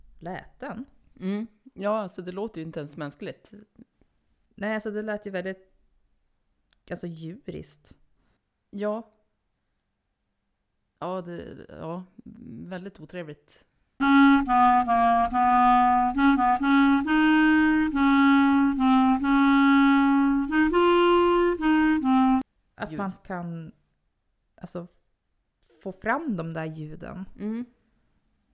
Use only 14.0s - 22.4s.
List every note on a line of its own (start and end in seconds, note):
14.00 14.43 C#4
14.46 14.85 B3
14.85 15.28 A#3
15.31 16.14 B3
16.14 16.36 C#4
16.36 16.58 B3
16.59 17.02 C#4
17.04 17.90 D#4
17.91 18.76 C#4
18.76 19.19 C4
19.19 20.48 C#4
20.48 20.70 D#4
20.70 21.56 F4
21.57 22.00 D#4
22.00 22.42 C4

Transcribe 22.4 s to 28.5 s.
Att Ljud. man kan alltså få fram de där ljuden. Mm.